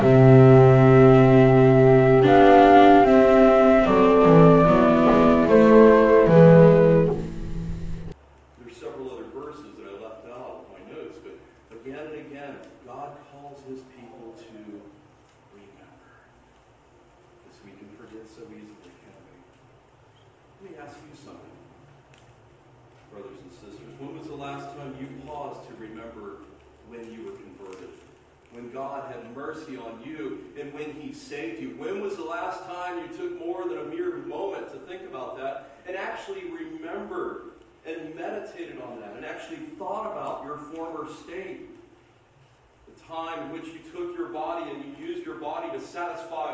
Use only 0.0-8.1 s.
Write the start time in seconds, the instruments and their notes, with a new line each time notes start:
0.00 double bass C3, viola C4, horn G4, flute E5
2.22 double bass B3, viola D4, flute F5
3.03 double bass C4, viola C4, flute E5
3.85 double bass F#3, horn A4, flute D5
4.25 double bass E3
4.65 double bass F#3, viola B3, horn E4
5.10 double bass G#3
5.48 double bass A3, viola A3, flute C5
6.27 double bass E3, viola G#3, flute B4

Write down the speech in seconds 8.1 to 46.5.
There's several other verses that I left out notes, but again and again, God calls his people to remember. Because we can forget so easily, can we? Let me ask you something, brothers and sisters. When was the last time you paused to remember when you were converted? When God had mercy on you and when He saved you? When was the last time you took more than a mere moment to think about that and actually remembered and meditated on that and actually thought about your former state? The time in which you took your body and you used your body to satisfy